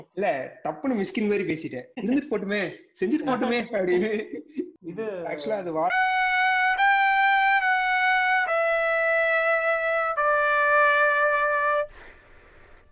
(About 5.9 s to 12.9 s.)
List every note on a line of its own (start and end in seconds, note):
5.90 6.76 F#5
6.77 7.61 G5
7.61 8.46 F#5
8.47 10.16 E5
10.16 11.87 D5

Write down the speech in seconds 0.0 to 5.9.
இல்ல டப்புன்னு மிஸ்கின் மாதிரி பேசிட்டேன். இருந்துட்டு போட்டுமே செஞ்சுட்டு போட்டுமே அப்படின்னு. இது ஆக்சுவலா அது